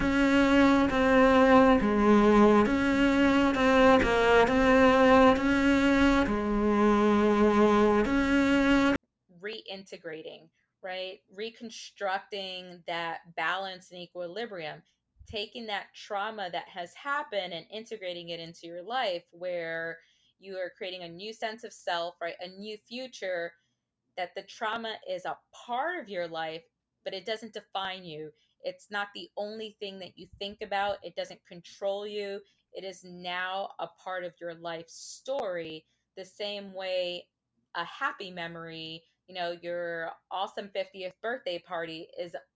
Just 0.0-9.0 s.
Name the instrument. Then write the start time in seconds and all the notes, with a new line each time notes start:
cello
0.00 C#4
0.90 C4
1.81 G#3
2.66 C#4
3.55 C4
4.03 A#3
4.47 C4
5.36 C#4
6.26 G#3
8.05 C#4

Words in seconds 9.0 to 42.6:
reintegrating, right? Reconstructing that balance and equilibrium, taking that trauma that has happened and integrating it into your life where you are creating a new sense of self, right? A new future that the trauma is a part of your life, but it doesn't define you. It's not the only thing that you think about. It doesn't control you. It is now a part of your life story, the same way a happy memory, you know, your awesome 50th birthday party is